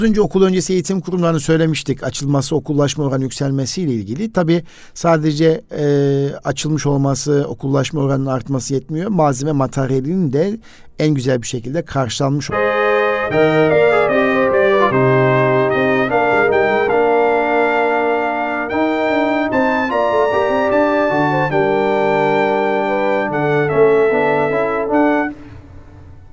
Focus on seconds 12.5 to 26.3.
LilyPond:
<<
  \new Staff \with { instrumentName = "trumpet" } { \time 4/4 \tempo 4 = 150 dis''2 g''4 f''4 | dis''4 d''4 c''2 | dis''4 f''4 g''4 f''4~ | f''2.~ f''8 g''8~ |
g''4. a''4 ais''4.~ | ais''8 a''2 g''4.~ | g''2. fis''4 | e''2. fis''4 | }
  \new Staff \with { instrumentName = "horn" } { \time 4/4 c''2 dis''4 d''4~ | d''8 c''4 b'8 g'2~ | g'4 ais'2.~ | ais'1~ |
ais'4. c''4 d''4.~ | d''2 c''8 ais'4.~ | ais'2 b'4 a'4~ | a'1 | }
  \new Staff \with { instrumentName = "trombone" } { \time 4/4 gis'2 ais'4. gis'8 | g'4.~ g'16 f'16 dis'2~ | dis'4 d'4 dis'4 d'4~ | d'2.~ d'8 dis'8~ |
dis'2~ dis'8 f'4 g'8~ | g'4. fis'4 d'4.~ | d'1 | cis'4 d'4 e'4 d'4 | }
  \new Staff \with { instrumentName = "tuba" } { \time 4/4 gis2 dis4 ais4 | c'4 g4 c2 | c'4 ais8 gis8 g8 gis8 ais4~ | ais2.~ ais8 dis'8~ |
dis'8 d'4 c'4 ais8 a8 ais8 | c'8 d'4 d4 g4.~ | g2. d4 | a4 b4 cis'4 d'4 | }
>>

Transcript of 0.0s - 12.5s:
önce okul öncesi eğitim kurumlarını söylemiştik. Açılması, okullaşma oranı yükselmesiyle ilgili. Tabii sadece e, açılmış olması, okullaşma oranının artması yetmiyor. Malzeme materyalinin de en güzel bir şekilde karşılanmış